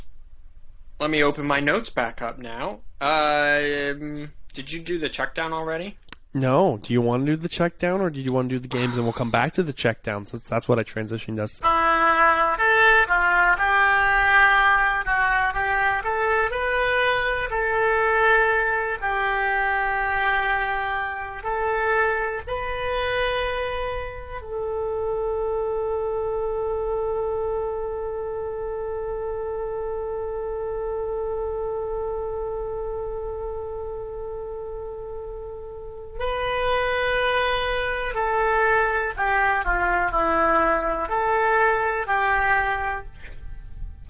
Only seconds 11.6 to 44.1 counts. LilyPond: \new Staff \with { instrumentName = "oboe" } { \time 4/4 \tempo 4 = 61 e'4 a'8 f'8 g'4. fis'8 | g'8 a'8 b'4 a'4. g'8~ | g'2 a'4 b'4~ | b'4 a'2.~ |
a'1~ | a'1~ | a'4 b'2 a'4 | g'8 f'8 e'4 a'4 g'4 | }